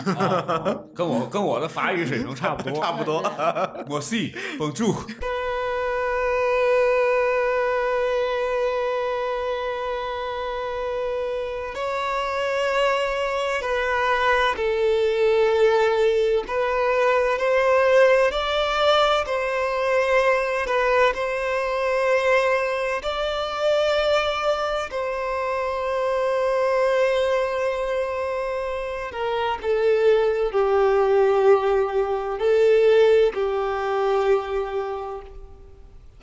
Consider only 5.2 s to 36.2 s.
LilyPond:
\new Staff \with { instrumentName = "violin" } { \time 4/4 \tempo 4 = 64 b'1~ | b'2. cis''4~ | cis''4 b'4 a'2 | b'4 c''4 d''4 c''4~ |
c''8 b'8 c''2 d''4~ | d''4 c''2.~ | c''4. ais'8 a'4 g'4~ | g'4 a'4 g'2 | }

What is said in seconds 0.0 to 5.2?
哦跟我跟我的法语水平差不多， 差不多，我 see bonjour，